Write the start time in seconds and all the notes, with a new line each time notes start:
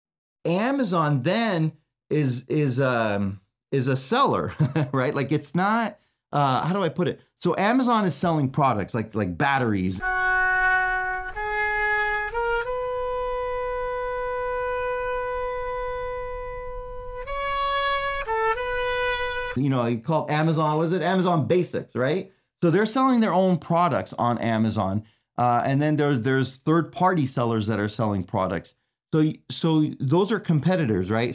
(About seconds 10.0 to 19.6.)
10.00 F#4
11.35 G#4
12.32 A#4
12.64 B4
17.26 C#5
18.26 A4
18.55 B4